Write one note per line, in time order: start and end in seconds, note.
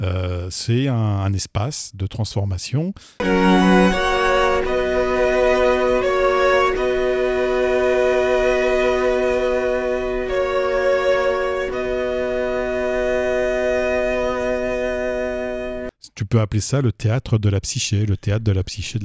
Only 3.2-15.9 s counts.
3.20 3.92 F#3
3.20 3.92 C#4
3.20 3.58 A#4
3.20 4.61 F#5
3.60 3.91 B4
3.91 4.62 A#3
3.91 15.89 F#4
3.91 4.62 C#5
4.64 6.02 B3
4.64 6.04 B4
4.64 6.01 D#5
6.01 6.73 A#3
6.01 6.72 C#5
6.01 6.74 C#5
6.76 10.26 B3
6.76 10.29 B4
6.76 10.29 D#5
10.26 11.68 A#3
10.26 11.70 C#5
10.33 11.69 C#5
11.69 15.89 B3
11.69 15.89 B4
11.69 15.89 D#5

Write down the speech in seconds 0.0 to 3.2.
c'est un, un, espace de transformation.